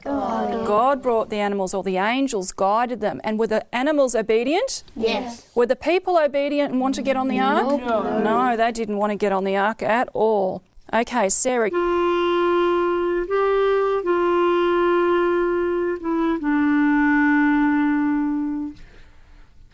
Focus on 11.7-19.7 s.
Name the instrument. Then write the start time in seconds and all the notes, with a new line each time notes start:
clarinet
11.70 F4
13.27 G4
14.03 F4
16.00 E4
16.39 D4